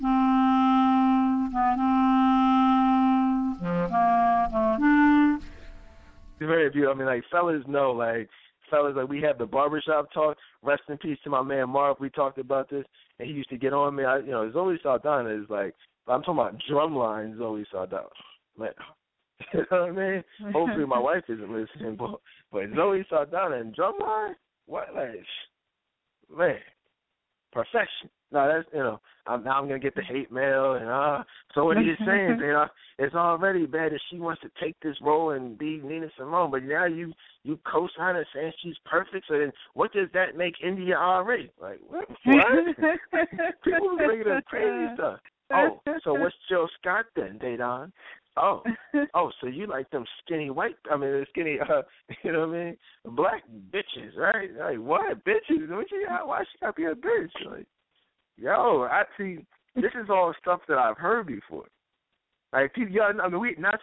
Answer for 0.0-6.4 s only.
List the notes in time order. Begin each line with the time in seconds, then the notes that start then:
0.00 C4
1.51 B3
1.75 C4
3.59 F3
3.89 A#3
4.50 A3
4.78 D4